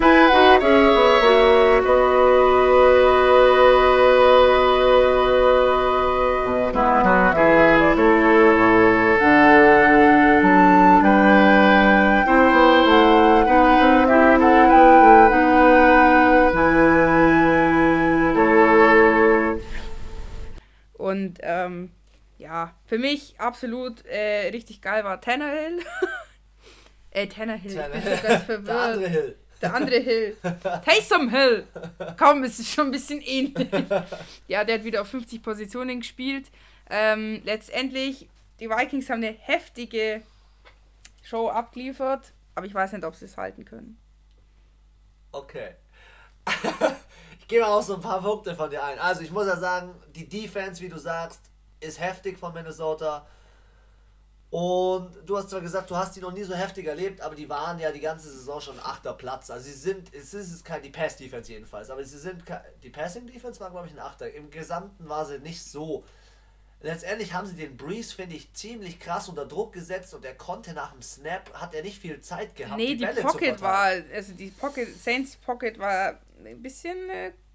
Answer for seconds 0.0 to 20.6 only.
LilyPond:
<<
  \new Staff \with { instrumentName = "flute" } { \time 4/4 \tempo 4 = 98 gis''8 fis''8 e''2 dis''4~ | dis''1~ | dis''2. b'4 | e''8. d''16 cis''2 fis''4~ |
fis''4 a''4 g''2~ | g''4 fis''2 e''8 fis''8 | g''4 fis''2 gis''4~ | gis''2 cis''2 | }
  \new Staff \with { instrumentName = "oboe" } { \time 4/4 b'4 cis''2 b'4~ | b'1~ | b'2. e'8 fis'8 | gis'4 a'2.~ |
a'2 b'2 | c''2 b'4 g'8 a'8 | b'1~ | b'2 a'2 | }
  \new Staff \with { instrumentName = "clarinet" } { \time 4/4 e'8 fis'8 gis'4 fis'2~ | fis'1~ | fis'2. b4 | e'2. d'4~ |
d'1 | e'2 dis'4 e'4~ | e'4 dis'2 e'4~ | e'1 | }
  \new Staff \with { instrumentName = "bassoon" } { \time 4/4 e'8 dis'8 cis'8 b8 ais4 b4~ | b1~ | b2~ b8 b,8 gis8 fis8 | e4 a4 a,4 d4~ |
d4 fis4 g2 | c'8 b8 a4 b8 c'4. | b8 a8 b2 e4~ | e2 a2 | }
>>